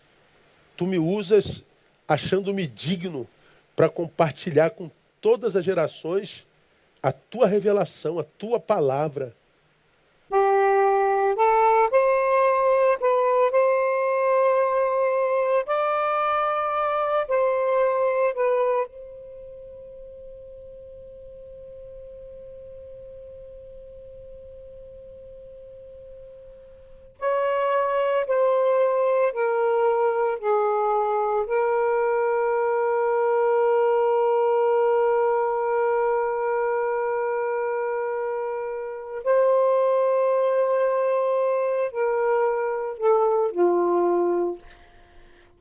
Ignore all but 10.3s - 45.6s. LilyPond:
\new Staff \with { instrumentName = "saxophone" } { \time 4/4 \tempo 4 = 56 g'4 a'8 c''4 b'8 c''4~ | c''4 d''4. c''4 b'8 | c''1~ | c''2.~ c''8. cis''16~ |
cis''8. c''4 ais'4 gis'4 ais'16~ | ais'1~ | ais'2. c''4~ | c''4. ais'4 a'8 f'4 | }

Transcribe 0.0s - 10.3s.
Tu me usas achando-me digno para compartilhar com todas as gerações a tua revelação, a tua palavra.